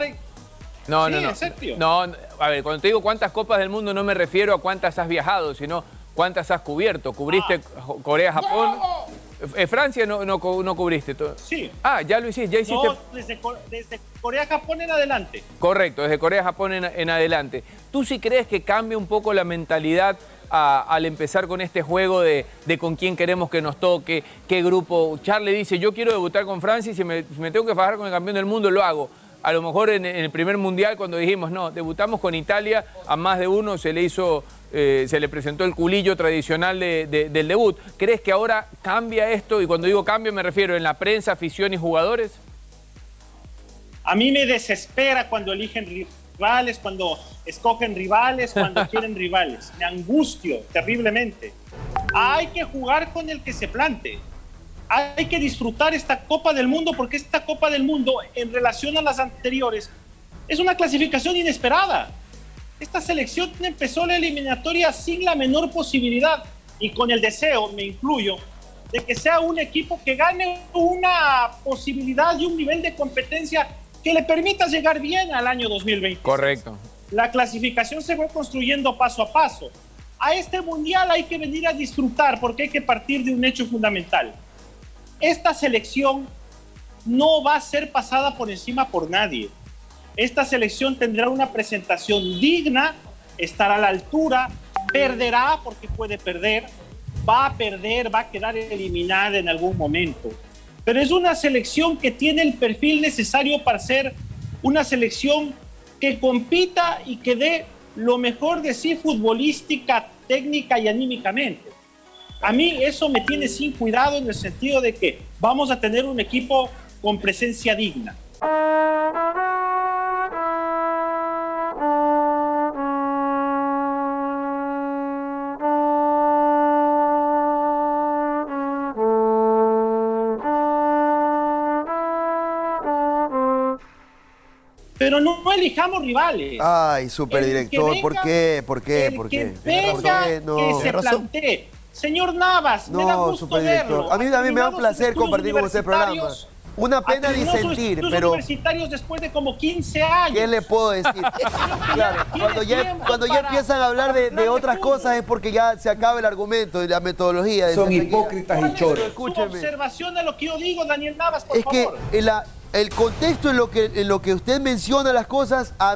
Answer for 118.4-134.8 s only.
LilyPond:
\new Staff \with { instrumentName = "trombone" } { \time 4/4 \tempo 4 = 125 dis'4. e'8 fis'2 | e'2. d'4~ | d'4 cis'2.~ | cis'2. d'4~ |
d'1~ | d'4 cis'4 a2~ | a4 d'2. | e'2 d'4 c'4 | }